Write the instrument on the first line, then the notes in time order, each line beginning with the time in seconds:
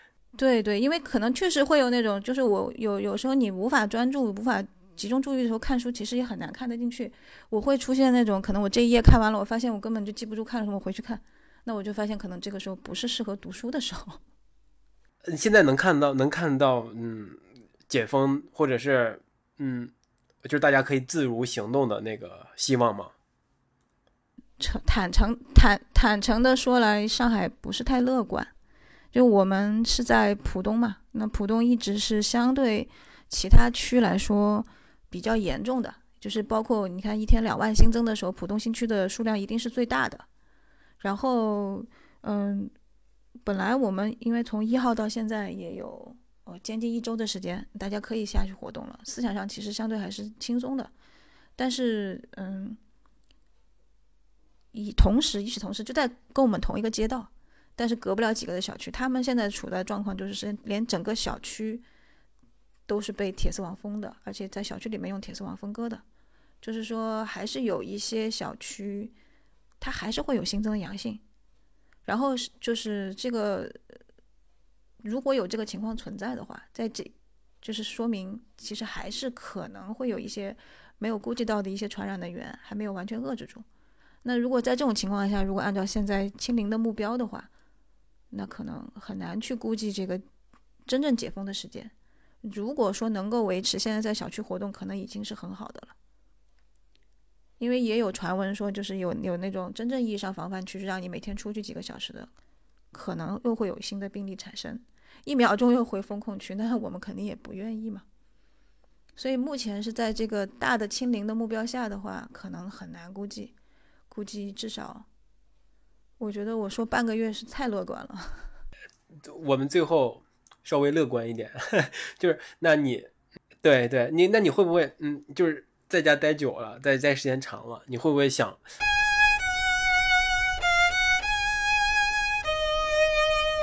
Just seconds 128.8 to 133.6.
violin
128.80 G#5
129.39 F#5
130.62 F5
130.91 F#5
131.22 G#5
132.44 D#5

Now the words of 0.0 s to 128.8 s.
对对，因为可能确实会有那种，就是我有有时候你无法专注、无法集中注意的时候看书，其实也很难看得进去。我会出现那种，可能我这一页看完了，我发现我根本就记不住看了什么，回去看，那我就发现可能这个时候不是适合读书的时候。现在能看到，能看到，嗯，解封或者是，嗯。就是大家可以自如行动的那个希望吗？诚坦诚坦坦诚的说来，上海不是太乐观。就我们是在浦东嘛，那浦东一直是相对其他区来说比较严重的，就是包括你看一天两万新增的时候，浦东新区的数量一定是最大的。然后，嗯，本来我们因为从一号到现在也有。哦，将近一周的时间，大家可以下去活动了。思想上其实相对还是轻松的，但是，嗯，以同时，一起同时就在跟我们同一个街道，但是隔不了几个的小区，他们现在处在状况就是是连整个小区都是被铁丝网封的，而且在小区里面用铁丝网分割的，就是说还是有一些小区它还是会有新增阳性，然后是就是这个如果有这个情况存在的话，在这就是说明其实还是可能会有一些没有估计到的一些传染的源还没有完全遏制住。那如果在这种情况下，如果按照现在清零的目标的话，那可能很难去估计这个真正解封的时间。如果说能够维持现在在小区活动，可能已经是很好的了。因为也有传闻说，就是有有那种真正意义上防范区，是让你每天出去几个小时的，可能又会有新的病例产生，一秒钟又回风控区，那我们肯定也不愿意嘛。所以目前是在这个大的清零的目标下的话，可能很难估计，估计至少，我觉得我说半个月是太乐观了。我们最后稍微乐观一点，就是那你，对对，你那你会不会嗯，就是在家待久了，在待时间长了，你会不会想，